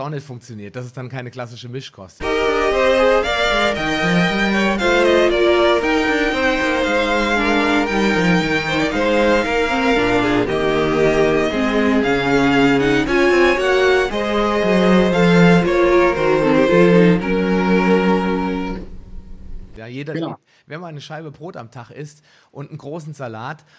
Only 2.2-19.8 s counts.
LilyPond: <<
  \new Staff \with { instrumentName = "violin" } { \time 4/4 \tempo 4 = 116 dis''2 f''4 g''4~ | g''4 f''8 dis''8 d''4 g''4~ | g''4 f''2 g''4~ | g''4 f''2. |
dis''2. f''4~ | f''8 fis''8 gis''4 fis''4 dis''4~ | dis''4 f''4 cis''4 c''4~ | c''4 ais'2. | }
  \new Staff \with { instrumentName = "violin" } { \time 4/4 ais'4 c''4 d''4 dis''4~ | dis''8 cis''8 c''4 ais'2 | c''2 ais'2~ | ais'8 c''16 d''16 c''4 ais'4. gis'8 |
g'2 gis'2~ | gis'4 cis''2 c''4~ | c''2~ c''8 ais'4 a'16 g'16 | a'4 ais'2. | }
  \new Staff \with { instrumentName = "viola" } { \time 4/4 g'4. gis'8 ais'2~ | ais'4 f'2 dis'4~ | dis'2 d'4 dis'4~ | dis'2~ dis'8 c'8 d'4 |
ais2 c'4 cis'4~ | cis'8 dis'8 f'4 fis'4 gis'4~ | gis'4 a'4 f'4 fis'8 c'8 | f'8 dis'8 cis'2. | }
  \new Staff \with { instrumentName = "cello" } { \time 4/4 dis'8 d'8 c'4 ais8 gis8 dis8 f8 | g4 a4 ais4 dis'8 d'8 | c'8 ais8 gis2 g8 f8 | dis4 gis4 ais4 ais,4 |
dis2 gis4 cis4~ | cis4 cis'8 c'8 ais4 gis4 | fis4 f4 ais4 dis4 | f4 fis2. | }
>>